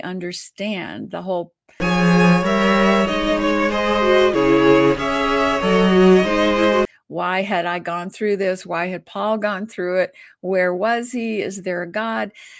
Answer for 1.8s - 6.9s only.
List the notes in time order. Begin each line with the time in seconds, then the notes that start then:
1.80 F3 G#4 C#5 G#5
2.42 G3 A#4 E5
3.06 G#3 D#4 D#5
3.41 C#5
3.69 G#4 C5 D#5
4.01 F#4
4.32 C#3 E4 G#4 C#5
4.97 C#4 G#4 C#5 E5
5.61 F#3 A4 D#5
5.91 F#4
6.23 G#3 D#4 C5
6.56 E4
6.71 F#4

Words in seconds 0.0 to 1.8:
understand the whole